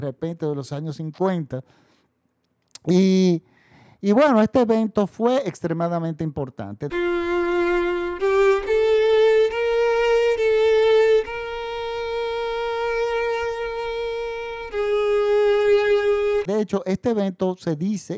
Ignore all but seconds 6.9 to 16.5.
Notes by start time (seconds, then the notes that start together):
6.91 F4
8.19 G4
8.66 A4
9.50 A#4
10.37 A4
11.25 A#4
14.71 G#4